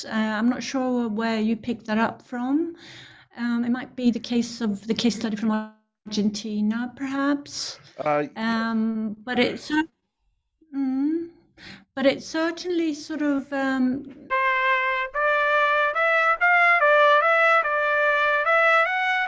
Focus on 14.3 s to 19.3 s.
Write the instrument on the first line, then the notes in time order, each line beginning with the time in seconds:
trumpet
14.30 C5
15.14 D5
15.94 E5
16.40 F5
16.80 D5
17.21 E5
17.63 D5
18.45 E5
18.85 F#5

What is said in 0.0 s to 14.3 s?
Uh, I'm not sure where you picked that up from. Um, it might be the case of the case study from Argentina, perhaps. Uh, um, but it's mm, but it certainly sort of um,